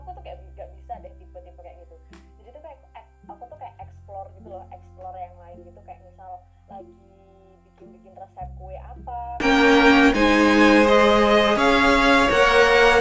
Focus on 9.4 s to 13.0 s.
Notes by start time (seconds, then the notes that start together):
9.40 A#3 C#4 A#4 G5
10.13 G#3 D#4 C5 G#5
10.83 G#4 D#5
11.56 C#4 C#5 F5
12.30 A#3 A#4 F#5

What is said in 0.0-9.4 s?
aku tuh kayak gak bisa deh tipe-tipe kayak gitu. Jadi tuh kayak aku tuh kayak explore gitu loh explore yang lain gitu. Kayak misal lagi bikin-bikin resep kue apa